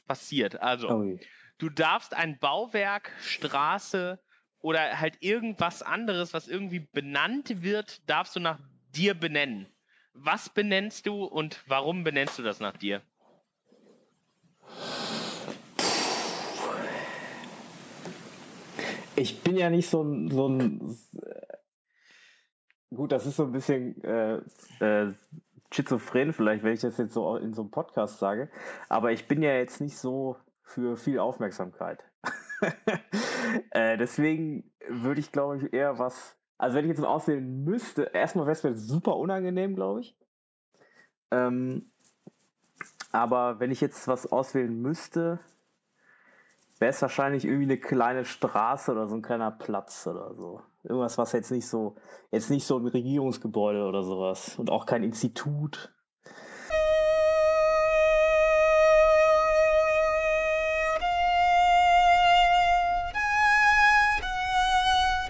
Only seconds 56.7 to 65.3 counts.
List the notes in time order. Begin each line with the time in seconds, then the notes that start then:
56.70 D#5
61.00 F5
63.13 G#5
64.21 F#5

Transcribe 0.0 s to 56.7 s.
passiert. Also, oh du darfst ein Bauwerk, Straße oder halt irgendwas anderes, was irgendwie benannt wird, darfst du nach dir benennen. Was benennst du und warum benennst du das nach dir? Ich bin ja nicht so ein, so ein gut, das ist so ein bisschen äh, äh, schizophren vielleicht, wenn ich das jetzt so in so einem Podcast sage, aber ich bin ja jetzt nicht so für viel Aufmerksamkeit. äh, deswegen würde ich, glaube ich, eher was, also wenn ich jetzt auswählen müsste, erstmal wäre es super unangenehm, glaube ich. Ähm, aber wenn ich jetzt was auswählen müsste, wäre es wahrscheinlich irgendwie eine kleine Straße oder so ein kleiner Platz oder so. Irgendwas, was jetzt nicht so, jetzt nicht so ein Regierungsgebäude oder sowas und auch kein Institut.